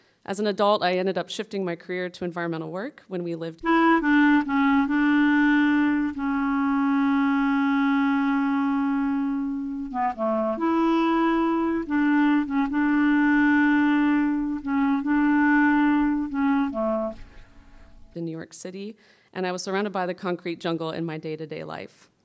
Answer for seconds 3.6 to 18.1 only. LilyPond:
\new Staff \with { instrumentName = "clarinet" } { \time 4/4 \tempo 4 = 142 e'4 d'4 cis'4 d'4~ | d'2 cis'2~ | cis'1~ | cis'2. b8 a8~ |
a8 e'2. d'8~ | d'4 cis'8 d'2~ d'8~ | d'2 cis'4 d'4~ | d'2 cis'4 a4 | }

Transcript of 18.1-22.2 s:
in New York City and I was surrounded by the concrete jungle in my day to day life.